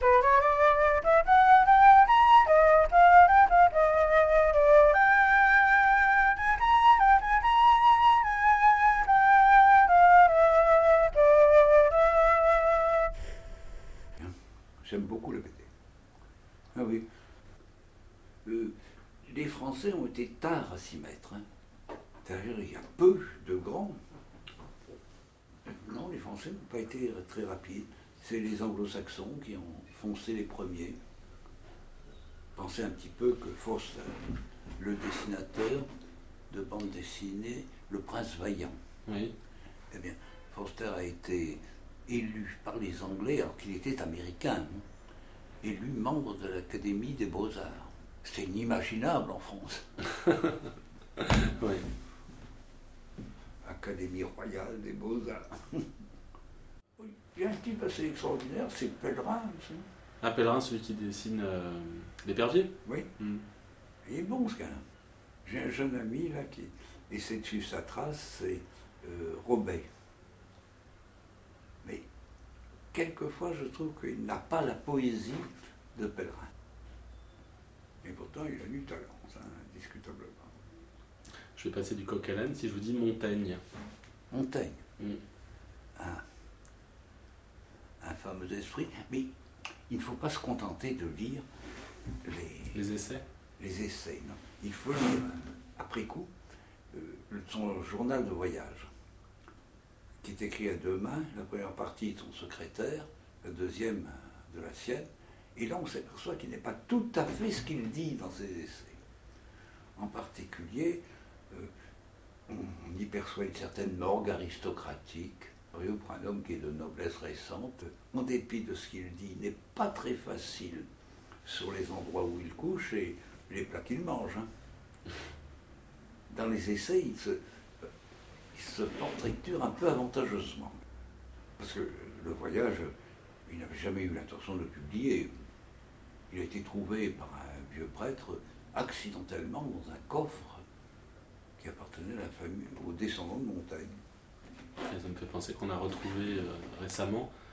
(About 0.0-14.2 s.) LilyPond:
\new Staff \with { instrumentName = "flute" } { \time 4/4 \tempo 4 = 146 b'8 cis''8 d''4. e''8 fis''4 | g''4 ais''4 dis''4 f''4 | g''8 f''8 dis''2 d''4 | g''2.~ g''8 gis''8 |
ais''4 g''8 gis''8 ais''2 | gis''2 g''2 | f''4 e''2 d''4~ | d''4 e''2. | }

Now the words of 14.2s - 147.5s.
Hein. J'aime beaucoup la BD. Ah oui. Euh, les Français ont été tard à s'y mettre. Hein. D'ailleurs, il y a peu de grands. Non, les Français n'ont pas été très rapides. C'est les Anglo-Saxons qui ont foncé les premiers. Pensez un petit peu que Foster, le dessinateur de bande dessinée, Le Prince Vaillant. Oui. Eh bien, Foster a été élu par les Anglais alors qu'il était américain, hein. élu membre de l'Académie des Beaux-Arts. C'est inimaginable en France. oui. Académie royale des Beaux-Arts. Il y a un type assez extraordinaire, c'est Pellerin. Ah, Pellerin, celui qui dessine euh, l'épervier Oui. Hmm. Il est bon ce gars-là. J'ai un jeune ami là qui essaie de suivre sa trace, c'est euh, Robet. Mais quelquefois, je trouve qu'il n'a pas la poésie de Pèlerin. Et pourtant, il a du talent, ça, indiscutablement. Je vais passer du coq à l'âne si je vous dis Montaigne. Montaigne. Mm. Un, fameux esprit. Mais il ne faut pas se contenter de lire les, les essais. Les essais, non. Il faut lire, après coup, euh, son journal de voyage qui est écrit à deux mains, la première partie de son secrétaire, la deuxième de la sienne, et là on s'aperçoit qu'il n'est pas tout à fait ce qu'il dit dans ses essais. En particulier, euh, on, y perçoit une certaine morgue aristocratique. Pour un homme qui est de noblesse récente, en dépit de ce qu'il dit, n'est pas très facile sur les endroits où il couche et les plats qu'il mange. Hein. Dans les essais, il se, se portraiture un peu avantageusement. Parce que le voyage, il n'avait jamais eu l'intention de le publier. Il a été trouvé par un vieux prêtre accidentellement dans un coffre qui appartenait à la famille, aux descendants de Montaigne. ça me fait penser qu'on a retrouvé euh, récemment